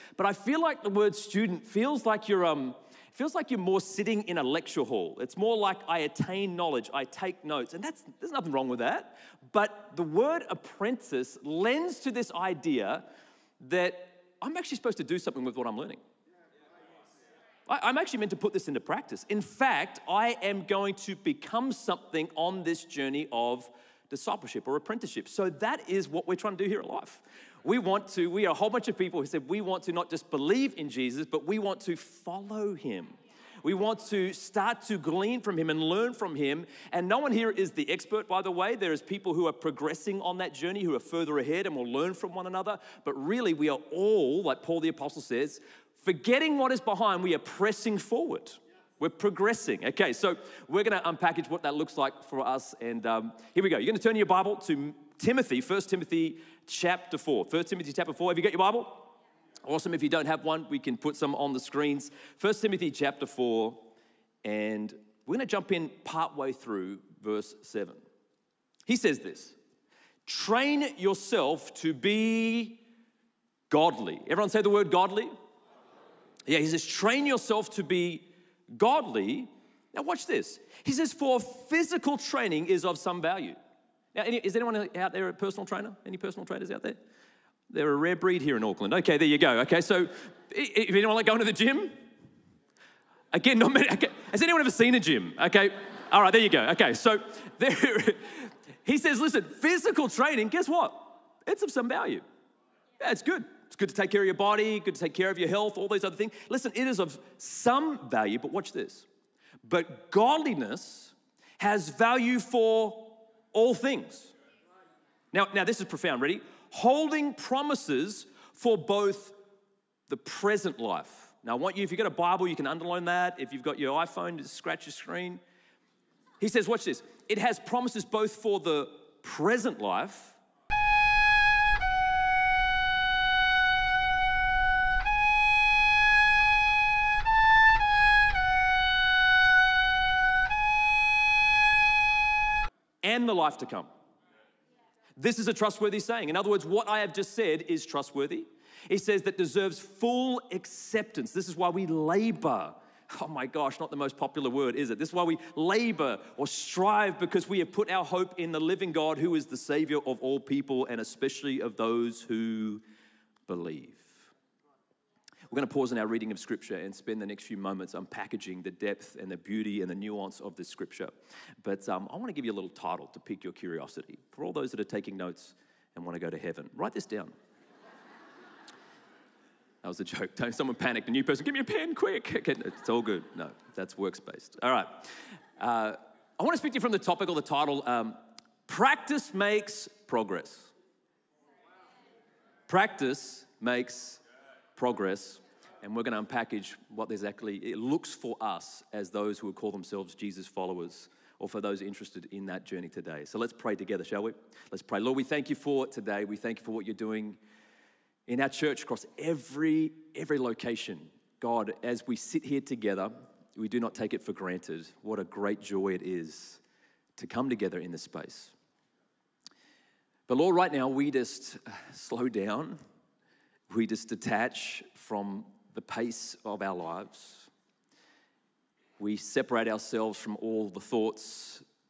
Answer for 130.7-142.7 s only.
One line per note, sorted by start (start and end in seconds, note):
130.70 131.79 G#5
131.80 135.04 F#5
135.04 137.23 G#5
137.25 137.79 A5
137.79 138.34 G#5
138.34 140.49 F#5
140.49 142.68 G#5